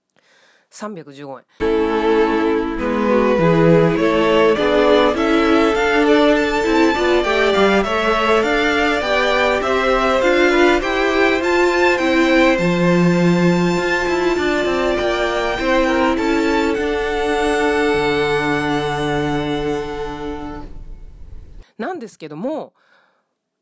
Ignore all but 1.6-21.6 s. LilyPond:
<<
  \new Staff \with { instrumentName = "violin" } { \time 4/4 \tempo 4 = 101 a'2 b'2 | cis''4 d''4 e''4 f''8 d''8 | a''4. g''8 f''8 e''4 f''8~ | f''8 g''4 e''4 f''4 g''8~ |
g''8 a''4 g''4 a''4.~ | a''2~ a''8 g''4.~ | g''8 a''4 fis''2~ fis''8~ | fis''1 | }
  \new Staff \with { instrumentName = "violin" } { \time 4/4 e'2~ e'8 fis'8 gis'4 | a'4 gis'4 a'2~ | a'4 d''4. cis''4 d''8~ | d''4. c''4. b'8 c''8~ |
c''1~ | c''4. d''2 c''8 | ais'8 a'2.~ a'8~ | a'1 | }
  \new Staff \with { instrumentName = "viola" } { \time 4/4 cis'2 b4 e'4~ | e'4 d'4 e'4 d'4~ | d'8 e'8 f'8 g'4 a'4.~ | a'8 g'2 f'4 g'8~ |
g'8 f'4 e'4 f'4.~ | f'2.~ f'8 e'8~ | e'4. d'2~ d'8~ | d'1 | }
  \new Staff \with { instrumentName = "cello" } { \time 4/4 a2 gis4 e4 | a4 b4 cis'4 d'4~ | d'8 c'8 b8 a8 g8 a4 d'8~ | d'8 b4 c'4 d'4 e'8~ |
e'8 f'4 c'4 f4.~ | f8 f'8 e'8 d'8 c'8 ais4 c'8~ | c'8 cis'4 d'2 d8~ | d1 | }
>>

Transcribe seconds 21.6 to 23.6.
なんですけども、